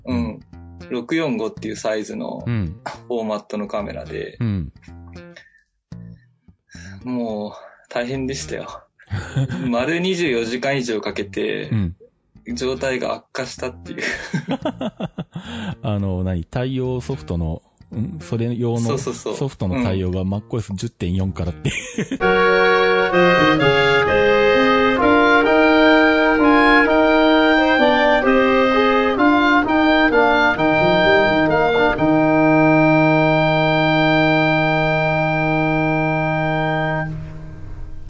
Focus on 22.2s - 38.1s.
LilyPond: <<
  \new Staff \with { instrumentName = "oboe" } { \time 4/4 \tempo 4 = 129 cis''2 dis''4 f''4 | dis''2 f''4 g''4~ | g''4 gis''4 g''2~ | g''4 dis''2 f''4 |
g''4 f''4 g''2 | f''4 g''2.~ | g''1~ | g''1 | }
  \new Staff \with { instrumentName = "clarinet" } { \time 4/4 ais'2 c''4 cis''4 | c''2 ais'2~ | ais'2.~ ais'8 c''8 | d''4 c''2 ais'4~ |
ais'1~ | ais'1~ | ais'1~ | ais'1 | }
  \new Staff \with { instrumentName = "trombone" } { \time 4/4 fis'2. gis'4~ | gis'2 f'4 dis'4~ | dis'4 f'4 dis'2 | d'4 g'4 gis'4 f'4 |
dis'4 d'4 dis'2~ | dis'8 d'8 dis'2.~ | dis'1~ | dis'1 | }
  \new Staff \with { instrumentName = "tuba" } { \time 4/4 fis2 f8 dis8 cis4 | gis4 c'4 d'4 dis'4~ | dis'4 d'4 dis'2 | b4 c'2 d'4 |
dis'4 ais4 dis8 f8 g8 dis8 | ais4 dis2.~ | dis1~ | dis1 | }
>>